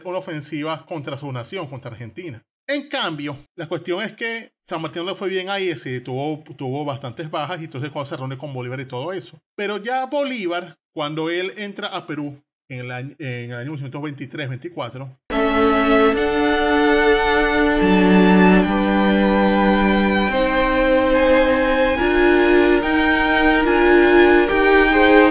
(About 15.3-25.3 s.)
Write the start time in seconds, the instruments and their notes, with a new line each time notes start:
15.30 cello A3, viola C#4, violin A4 E5
16.12 cello D4, viola D4, violin F#5
17.80 cello F#3, violin A5
18.62 cello G3, violin G5
18.69 violin B4
20.28 cello C4, viola D#4, violin C5
21.13 violin G#5
21.97 cello D4, viola F4, violin A#4
22.82 cello D#4, viola D#4, violin G5
23.64 cello D4, viola F4, violin G#5
24.47 cello D#4, viola G4, violin G5
24.90 viola G#4, violin C5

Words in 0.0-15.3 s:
una ofensiva contra su nación, contra Argentina. En cambio, la cuestión es que San Martín le fue bien ahí, sí, tuvo, tuvo bastantes bajas y entonces cuando se reúne con Bolívar y todo eso. Pero ya Bolívar, cuando él entra a Perú en el año, en el año 1923-24,